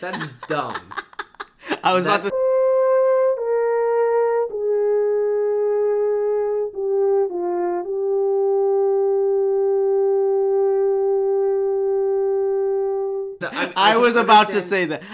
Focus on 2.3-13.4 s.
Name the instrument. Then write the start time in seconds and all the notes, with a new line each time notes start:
horn
2.30 C5
3.37 A#4
4.50 G#4
6.73 G4
7.29 F4
7.84 G4